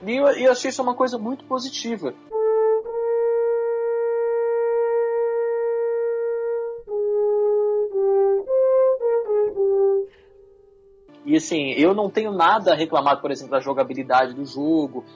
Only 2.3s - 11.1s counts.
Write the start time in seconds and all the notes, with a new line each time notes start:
2.30 A4
2.85 A#4
6.87 G#4
7.90 G4
8.46 C5
9.00 A#4
9.25 G#4
9.54 G4